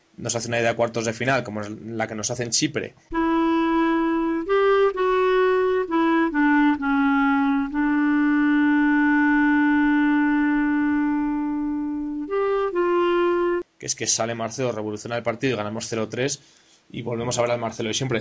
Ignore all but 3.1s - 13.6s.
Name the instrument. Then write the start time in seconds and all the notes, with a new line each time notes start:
clarinet
3.11 E4
4.46 G4
4.94 F#4
5.88 E4
6.31 D4
6.78 C#4
7.70 D4
12.28 G4
12.72 F4